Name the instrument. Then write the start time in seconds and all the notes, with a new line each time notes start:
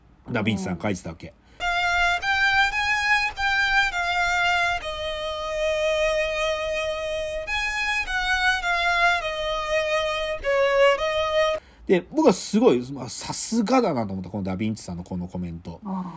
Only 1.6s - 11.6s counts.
violin
1.60 F5
2.21 G5
2.71 G#5
3.36 G5
3.91 F5
4.81 D#5
7.46 G#5
8.06 F#5
8.62 F5
9.20 D#5
10.43 C#5
10.97 D#5